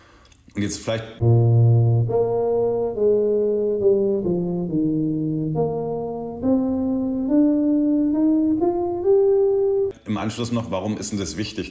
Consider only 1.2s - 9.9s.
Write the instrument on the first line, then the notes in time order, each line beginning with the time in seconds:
tuba
1.20 A#2
2.09 A#3
2.95 G#3
3.80 G3
4.24 F3
4.68 D#3
5.54 A#3
6.42 C4
7.28 D4
8.13 D#4
8.61 F4
9.03 G4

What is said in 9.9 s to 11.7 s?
im Anschluss noch, warum ist denn das wichtig?